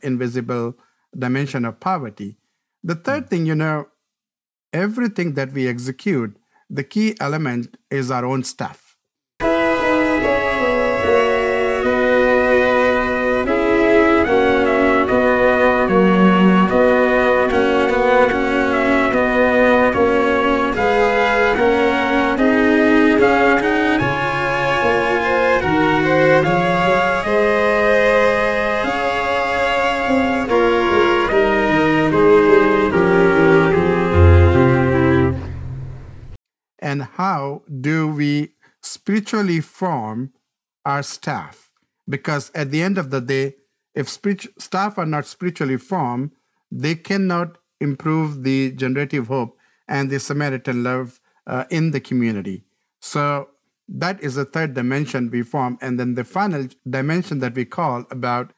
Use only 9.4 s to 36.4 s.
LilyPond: <<
  \new Staff \with { instrumentName = "trumpet" } { \time 4/4 \tempo 4 = 74 e''2. dis''4~ | dis''4 e''4 fis''8 e''8 dis''4 | cis''4 dis''4 fis''4. e''8 | dis''4 cis''4 f''4 fis''4 |
dis''4 f''8 fis''8 gis''2 | fis''4 f''4 dis''2 | f''2 cis''4 dis''4 | c''4 ais'4 gis'4 g'4 | }
  \new Staff \with { instrumentName = "violin" } { \time 4/4 b'4 cis''2 b'4~ | b'4 gis'4 fis'2~ | fis'1~ | fis'2 b'4 ais'4 |
gis'2 cis''4. c''8 | ais'8 c''8 cis''4 c''2 | cis''2 f'4 ais'4 | gis'4 g'4. f'4 e'8 | }
  \new Staff \with { instrumentName = "cello" } { \time 4/4 gis'2 fis'2~ | fis'4 e'4 cis'4 b4 | fis4 b4 cis'8 b8 cis'4 | b4 cis'4 gis'4 cis'4 |
dis'4 cis'8 dis'8 f'2 | fis'4 gis'2.~ | gis'2 ais'4 dis'4~ | dis'4 cis'4 c'2 | }
  \new Staff \with { instrumentName = "tuba" } { \time 4/4 e'8 dis'8 cis'8 b8 ais4 b4~ | b4 cis'4 ais4 b4 | ais4 b4 ais2 | b4 ais4 gis4 ais4 |
c'4 cis'4 cis4 ais4 | dis4 f8 fis8 gis2 | cis'4. c'8 ais8 gis8 g8 dis8 | gis8 g8 f8 e8 f8 f,8 c4 | }
>>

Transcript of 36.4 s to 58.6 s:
And how do we spiritually form our staff? Because at the end of the day, if staff are not spiritually formed, they cannot improve the generative hope and the Samaritan love uh, in the community. So that is the third dimension we form. And then the final dimension that we call about